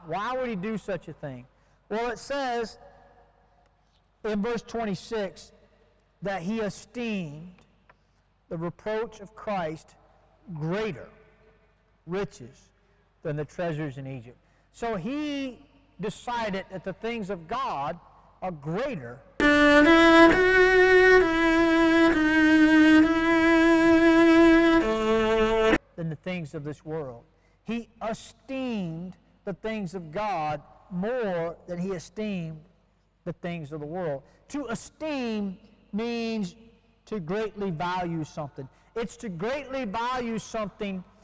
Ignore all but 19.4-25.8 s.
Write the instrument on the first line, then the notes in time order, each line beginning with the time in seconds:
cello
19.40 D4
19.85 E4
20.33 F#4
21.21 E4
22.13 D#4
23.03 E4
24.81 A3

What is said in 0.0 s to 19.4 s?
Why would he do such a thing? Well, it says in verse 26 that he esteemed the reproach of Christ greater riches than the treasures in Egypt. So he decided that the things of God are greater